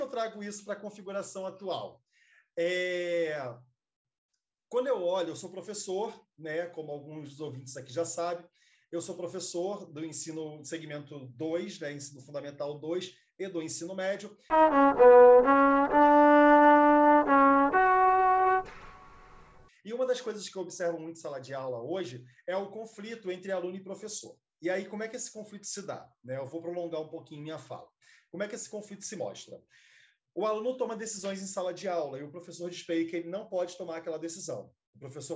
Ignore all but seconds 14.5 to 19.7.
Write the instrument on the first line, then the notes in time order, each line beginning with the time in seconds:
trombone
14.50 D#4
14.71 C#4
14.98 B3
15.43 C#4
15.90 D4
17.26 C#4
17.72 F#4